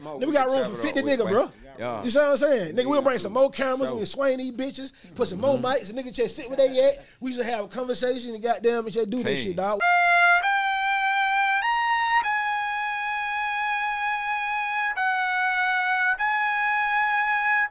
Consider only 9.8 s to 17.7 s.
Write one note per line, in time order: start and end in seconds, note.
9.80 10.41 F5
10.42 11.62 G5
11.62 12.22 A#5
12.23 14.95 G#5
14.96 16.17 F#5
16.18 17.69 G#5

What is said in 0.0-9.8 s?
more Then we we got room for it 50 nigga, bro. Yeah. You see what I'm saying? Nigga, we'll bring some more cameras. Sure. We'll swing these bitches, put some more mics. Nigga, just sit where they at. We just have a conversation and goddamn and just do this shit, dog.